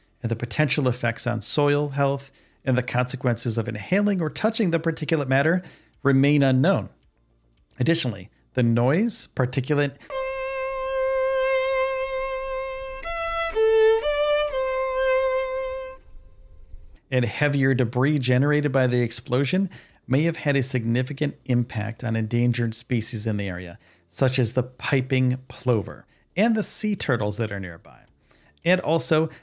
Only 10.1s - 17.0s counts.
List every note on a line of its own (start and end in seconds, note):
10.10 13.03 C5
13.03 13.52 E5
13.54 14.02 A4
14.02 14.50 D5
14.50 15.97 C5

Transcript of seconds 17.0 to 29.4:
and heavier debris generated by the explosion may have had a significant impact on endangered species in the area, such as the piping plover and the sea turtles that are nearby, and also